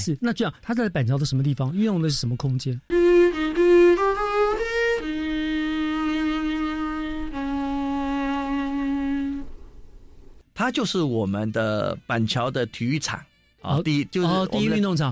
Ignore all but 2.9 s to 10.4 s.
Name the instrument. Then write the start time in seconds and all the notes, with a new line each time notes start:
viola
2.90 F4
3.32 D#4
3.56 F4
3.97 G4
4.15 G#4
4.59 A#4
5.00 D#4
7.31 C#4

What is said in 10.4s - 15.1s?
它就是我们的板桥的体育场。啊，哦第一就是第一运动场。